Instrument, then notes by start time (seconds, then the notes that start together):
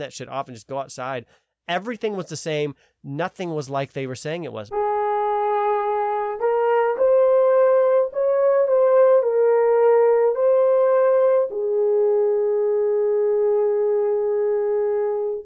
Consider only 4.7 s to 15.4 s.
horn
4.71 G#4
6.40 A#4
6.97 C5
8.13 C#5
8.67 C5
9.22 A#4
10.35 C5
11.50 G#4